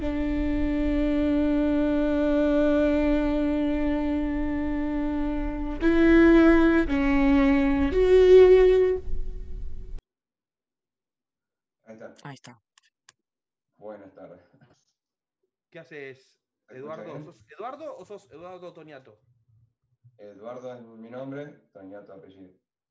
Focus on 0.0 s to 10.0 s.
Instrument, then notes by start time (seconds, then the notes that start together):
viola
0.00 D4
5.81 E4
6.87 C#4
7.91 F#4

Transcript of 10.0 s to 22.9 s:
Ahí está. Ahí está. Buenas tardes. ¿Qué haces, Eduardo? ¿Sos Eduardo o sos Eduardo Toñato? Eduardo es mi nombre, Toñato apellido.